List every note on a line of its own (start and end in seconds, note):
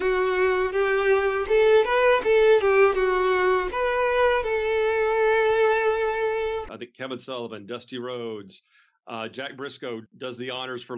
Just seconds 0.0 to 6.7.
0.00 0.72 F#4
0.72 1.46 G4
1.48 1.84 A4
1.84 2.21 B4
2.24 2.61 A4
2.61 2.95 G4
2.95 3.68 F#4
3.72 4.43 B4
4.43 6.65 A4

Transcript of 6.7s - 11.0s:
I think Kevin Sullivan, Dusty Rhodes, uh, Jack Brisco does the honors for